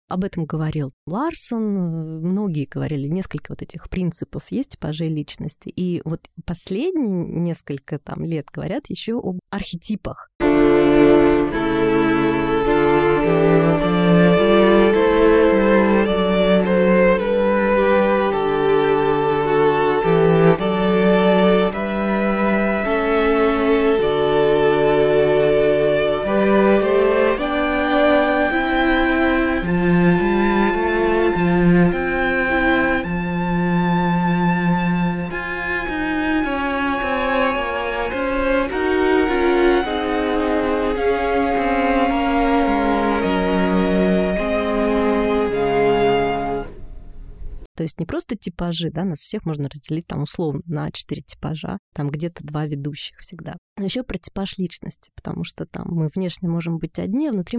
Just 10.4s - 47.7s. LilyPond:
<<
  \new Staff \with { instrumentName = "violin" } { \time 4/4 \tempo 4 = 53 d'4 a'2 d''4 | c''4 d''8 c''8 b'4 a'4~ | a'4 d''4 e''2 | d''2. g''4~ |
g''4 a''2 g''4 | a''2 gis''2~ | gis''4 fis''2 f''4~ | f''4 dis''2 f''4 | }
  \new Staff \with { instrumentName = "violin" } { \time 4/4 a4 e'4 f'8 g'8 a'4~ | a'2~ a'8 g'4. | fis'8 g'8 a'4 b'4 a'4~ | a'2 b'8 c''8 d''4 |
c''1~ | c''2. cis''4~ | cis''8 c''8 ais'4 gis'2 | ais'2 gis'2 | }
  \new Staff \with { instrumentName = "viola" } { \time 4/4 f4 a4 d'4. f'8 | e'4 d'2.~ | d'2. cis'4 | fis'2 g'4 d'4 |
e'4 f'2~ f'8 e'8 | f'1~ | f'4 fis'8 f'8 dis'4 cis'4~ | cis'2 c'4 gis4 | }
  \new Staff \with { instrumentName = "cello" } { \time 4/4 d4 cis4 d8 e8 f8 g8 | a8 g8 fis4 g4 d4~ | d8 e8 fis4 g4 a4 | d2 g8 a8 b4 |
c'4 f8 g8 a8 f8 c'4 | f2 f'8 dis'8 cis'8 c'8 | ais8 cis'8 dis'8 cis'8 c'4 cis'8 c'8 | ais8 gis8 fis4 gis4 cis4 | }
>>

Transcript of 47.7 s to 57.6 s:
То есть не просто типажи, да, нас всех можно разделить там условно на четыре типажа, там где-то два ведущих всегда. Но еще про типаж личности, потому что там мы внешне можем быть одни, а внутри